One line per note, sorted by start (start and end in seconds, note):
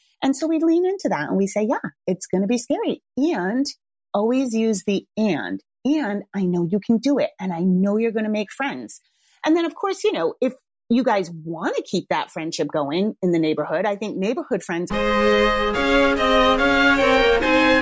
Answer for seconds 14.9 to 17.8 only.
14.90 15.74 G#3
14.90 16.98 G#4
14.90 15.73 C5
14.90 15.73 D#5
15.73 16.18 C#4
15.73 16.15 C#5
15.73 16.15 F5
16.16 16.59 C4
16.16 16.57 D#5
16.57 17.01 C#4
16.57 17.40 C#5
16.57 16.97 F5
16.97 17.21 C4
16.97 17.40 A#4
16.97 17.39 G5
17.21 17.42 A#3
17.40 17.81 C4
17.40 17.81 D#4
17.40 17.81 C5
17.40 17.81 G#5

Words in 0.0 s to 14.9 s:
And so we lean into that and we say, yeah, it's going to be scary. And always use the and. And I know you can do it. And I know you're going to make friends. And then, of course, you know, if you guys want to keep that friendship going in the neighborhood, I think neighborhood friends